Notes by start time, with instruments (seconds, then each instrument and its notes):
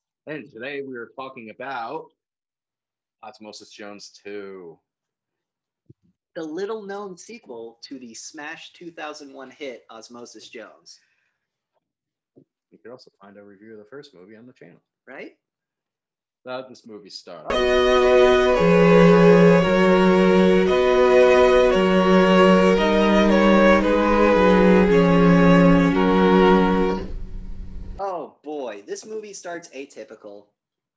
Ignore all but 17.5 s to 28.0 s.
17.50 cello B3, viola F#4, violin D#5
18.03 violin B4
18.54 cello F3, viola G#4, violin C#5
19.61 cello F#3, viola F#4, violin A#4
20.67 cello B3, violin B4 D#5
21.71 cello F#3, violin A#4 C#5
22.77 cello G3, viola D#4, violin D#5
23.29 violin C#5
23.81 cello G#3, violin G#4 B4
24.35 cello F#3
24.87 cello F3, viola C#4, violin C#5
25.91 cello F#3, violin F#4 A#4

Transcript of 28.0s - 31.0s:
Oh boy, this movie starts atypical.